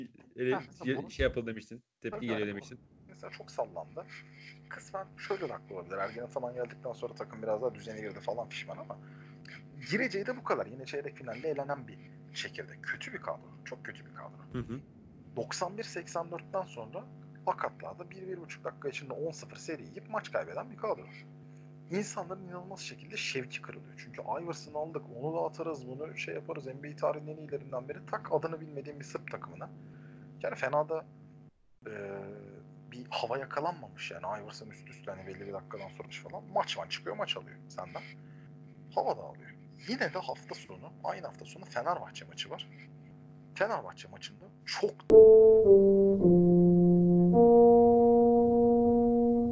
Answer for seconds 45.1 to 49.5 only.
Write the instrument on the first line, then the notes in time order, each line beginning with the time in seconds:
tuba
45.10 A3
45.64 G3
46.22 F3
47.32 A#3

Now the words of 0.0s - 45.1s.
ele, Ha, bunu- şey yapıldı demiştin. Tepki geliyor demiştin. Mesela çok sallandı. Kısmen şöyle de haklı olabilir. Ergen Ataman geldikten sonra takım biraz daha düzene girdi falan pişman ama gireceği de bu kadar. Yine çeyrek finalde elenen bir çekirdek. Kötü bir kadro. Çok kötü bir kadro. Hı hı. 91-84'ten sonra Akatlar'da 1-1,5 dakika içinde 10-0 seri yiyip maç kaybeden bir kadro. İnsanların inanılmaz şekilde şevki kırılıyor. Çünkü Iverson'ı aldık, onu da atarız, bunu şey yaparız. NBA tarihinin en iyilerinden biri. Tak adını bilmediğim bir Sırp takımına. Yani fena da e, bir hava yakalanmamış yani. Iverson üst üste hani belli bir dakikadan sonra falan. Maç var çıkıyor maç alıyor senden. Hava da alıyor. Yine de hafta sonu, aynı hafta sonu Fenerbahçe maçı var. Fenerbahçe maçında çok